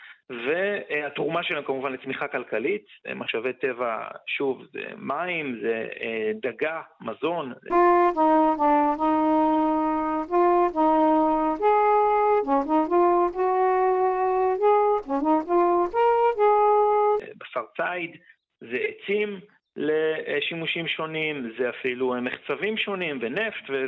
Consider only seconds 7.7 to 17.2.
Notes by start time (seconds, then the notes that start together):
7.70 F4
8.13 D#4
8.56 D4
8.96 D#4
10.27 F4
10.72 D#4
11.59 G#4
12.42 C#4
12.65 D#4
12.87 F4
13.33 F#4
14.58 G#4
15.05 C#4
15.21 D#4
15.45 F4
15.92 A#4
16.34 G#4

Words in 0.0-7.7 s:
והתרומה שלהם כמובן לצמיחה כלכלית, משאבי טבע, שוב, זה מים, זה אה, דגה, מזון,